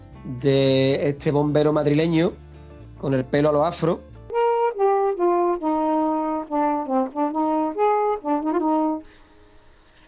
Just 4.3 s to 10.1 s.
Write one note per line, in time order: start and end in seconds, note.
4.30 4.73 A#4
4.74 5.14 G4
5.14 5.57 F4
5.58 6.44 D#4
6.47 6.86 D4
6.86 7.08 C4
7.12 7.31 D4
7.31 7.74 D#4
7.74 8.18 G#4
8.21 8.42 D4
8.42 8.52 D#4
8.52 8.59 F4
8.59 9.03 D#4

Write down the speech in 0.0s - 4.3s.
de este bombero madrileño con el pelo a lo afro.